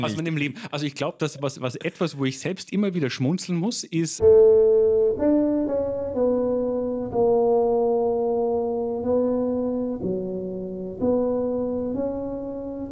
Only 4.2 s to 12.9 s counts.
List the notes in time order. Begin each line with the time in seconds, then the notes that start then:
4.20 A3
5.18 D4
5.66 C#4
6.14 B3
7.11 A#3
9.03 B3
10.02 F#3
11.00 B3
11.94 C#4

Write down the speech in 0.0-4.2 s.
Aus meinem Leben. Also ich glaube, dass was, was etwas, wo ich selbst immer wieder schmunzeln muss, ist,